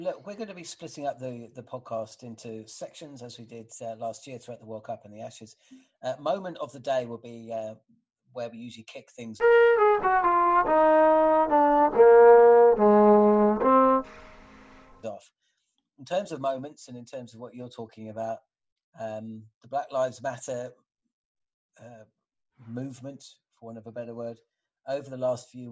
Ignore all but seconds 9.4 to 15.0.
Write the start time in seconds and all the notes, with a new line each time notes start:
9.40 A#4
9.77 G#4
10.03 F#4
10.23 F4
10.66 D#4
11.49 D4
11.95 A#3
12.76 G#3
13.61 C4